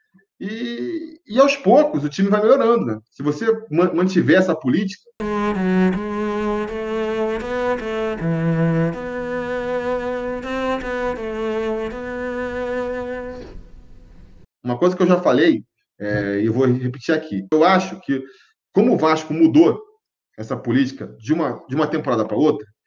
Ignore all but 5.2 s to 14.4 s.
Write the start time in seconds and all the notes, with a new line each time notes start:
5.20 G#3
5.55 F#3
5.94 G#3
6.68 A3
7.41 B3
7.79 A3
8.20 E3
8.93 B3
10.43 C4
10.81 B3
11.16 A3
11.91 B3